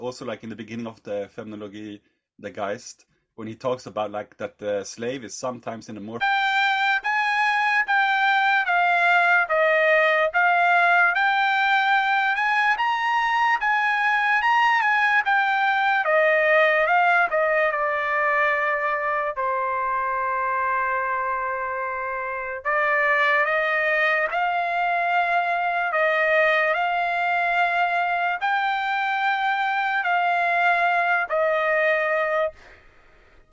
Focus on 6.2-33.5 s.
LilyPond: \new Staff \with { instrumentName = "trumpet" } { \time 4/4 \tempo 4 = 73 g''4 gis''4 g''4 f''4 | dis''4 f''4 g''4. gis''8 | ais''4 gis''4 ais''8 gis''8 g''4 | dis''4 f''8 dis''8 d''2 |
c''1 | d''4 dis''4 f''2 | dis''4 f''2 g''4~ | g''4 f''4. dis''4. | }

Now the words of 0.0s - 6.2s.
Also, like in the beginning of the Phenomenology, the Geist, when he talks about like that the slave is sometimes in a more